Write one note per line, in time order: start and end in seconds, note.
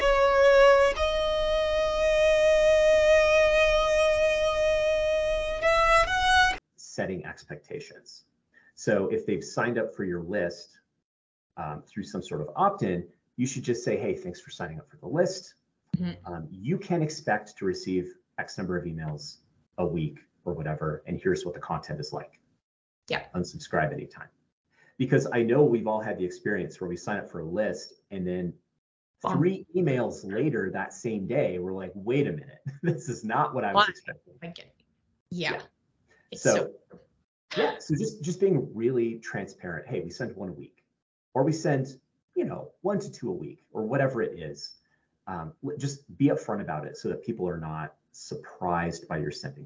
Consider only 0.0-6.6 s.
0.00 0.94 C#5
0.96 5.61 D#5
5.61 6.06 E5
6.06 6.53 F#5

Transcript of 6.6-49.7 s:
setting expectations. So if they've signed up for your list um, through some sort of opt-in, you should just say, "Hey, thanks for signing up for the list. Mm-hmm. Um, you can expect to receive X number of emails a week or whatever, and here's what the content is like. Yeah. Unsubscribe anytime. Because I know we've all had the experience where we sign up for a list and then three emails later that same day, we're like, wait a minute, this is not what I was expecting. Yeah. yeah. So, so yeah, so just just being really transparent. Hey, we send one a week, or we send, you know, one to two a week, or whatever it is. Um, just be upfront about it so that people are not surprised by your sending